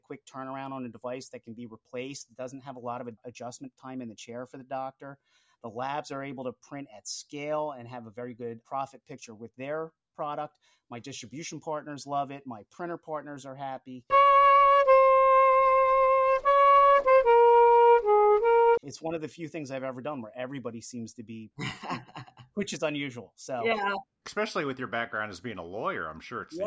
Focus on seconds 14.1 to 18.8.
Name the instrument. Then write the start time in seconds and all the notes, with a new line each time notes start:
saxophone
14.10 C#5
14.85 C5
16.43 C#5
17.04 C5
17.23 A#4
18.01 G#4
18.39 A#4